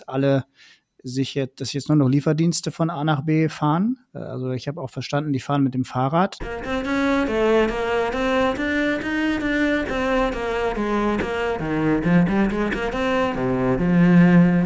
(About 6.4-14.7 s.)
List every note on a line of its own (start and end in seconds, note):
6.42 6.64 A#3
6.64 6.85 C4
6.85 7.27 C#4
7.27 7.69 A3
7.69 8.12 A#3
8.12 8.56 C4
8.56 8.99 D4
9.02 9.40 D#4
9.40 9.84 D4
9.89 10.32 C4
10.32 10.75 A#3
10.75 11.19 G#3
11.21 11.59 A#3
11.59 12.03 D#3
12.04 12.26 F3
12.28 12.50 G3
12.50 12.72 G#3
12.73 12.92 A#3
12.92 13.35 C4
13.35 13.78 C3
13.78 14.65 F3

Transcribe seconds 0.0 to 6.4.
alle sich jetzt, dass jetzt nur noch Lieferdienste von A nach B fahren. Äh, also ich habe auch verstanden, die fahren mit dem Fahrrad.